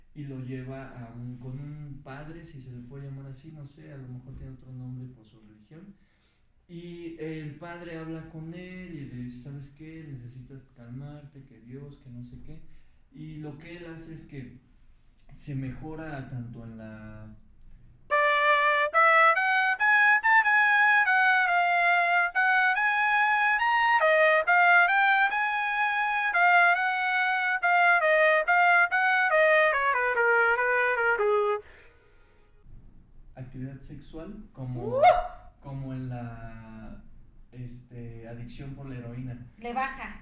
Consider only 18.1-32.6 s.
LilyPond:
\new Staff \with { instrumentName = "trumpet" } { \time 4/4 \tempo 4 = 142 d''2 e''4 fis''4 | gis''4 a''8 gis''4. fis''4 | f''2 fis''4 gis''4~ | gis''4 ais''4 dis''4 f''4 |
g''4 gis''2~ gis''8 f''8~ | f''8 fis''2 f''4 dis''8~ | dis''8 f''4 fis''4 dis''4 cis''8 | b'8 ais'4 b'4 ais'8 gis'4 | }